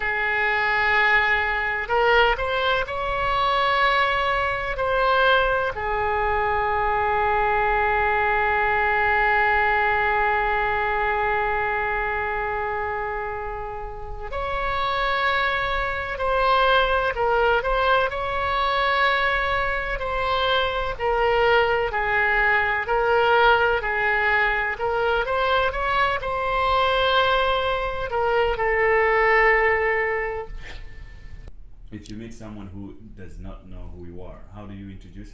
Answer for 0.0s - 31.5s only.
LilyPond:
\new Staff \with { instrumentName = "oboe" } { \time 4/4 \tempo 4 = 63 gis'2 ais'8 c''8 cis''4~ | cis''4 c''4 gis'2~ | gis'1~ | gis'2. cis''4~ |
cis''4 c''4 ais'8 c''8 cis''4~ | cis''4 c''4 ais'4 gis'4 | ais'4 gis'4 ais'8 c''8 cis''8 c''8~ | c''4. ais'8 a'2 | }